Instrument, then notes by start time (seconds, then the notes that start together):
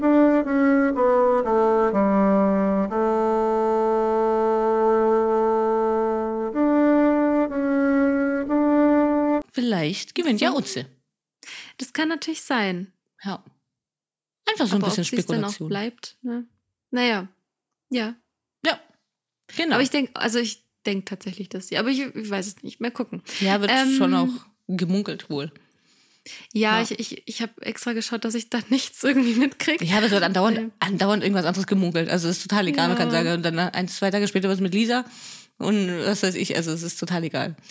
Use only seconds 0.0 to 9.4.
bassoon
0.00 D4
0.44 C#4
0.95 B3
1.44 A3
1.92 G3
2.89 A3
6.52 D4
7.49 C#4
8.47 D4